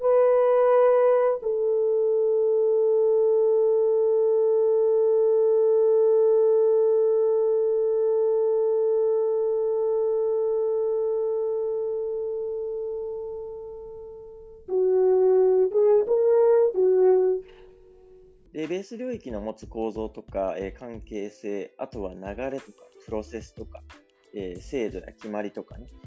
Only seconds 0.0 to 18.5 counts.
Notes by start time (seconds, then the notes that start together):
0.00 B4
1.42 A4
14.68 F#4
15.71 G#4
16.07 A#4
16.74 F#4